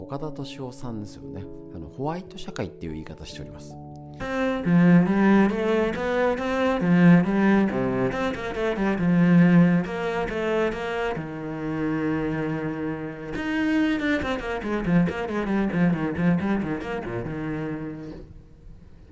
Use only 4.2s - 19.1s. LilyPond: \new Staff \with { instrumentName = "cello" } { \time 4/4 \tempo 4 = 138 c'4 f4 g4 a4 | b4 c'4 f4 g4 | c4 c'8 ais8 a8 g8 f4~ | f4 ais4 a4 ais4 |
dis1~ | dis4 dis'4. d'8 c'8 ais8 | gis8 f8 ais8 gis8 g8 f8 dis8 f8 | g8 dis8 ais8 ais,8 dis2 | }